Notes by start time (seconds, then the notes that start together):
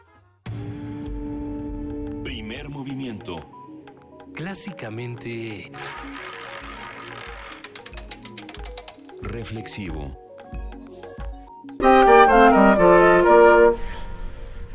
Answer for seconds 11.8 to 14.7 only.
11.80 C4 G4 D#5 G5
12.06 A#3 D5
12.27 A3 C4 C5 F5
12.50 G3 A#4 D#5
12.75 F3 F4 A4 D5
12.98 D#5
13.23 A#3 A#4 D5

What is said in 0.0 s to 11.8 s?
Primer movimiento. Clásicamente... Reflexivo.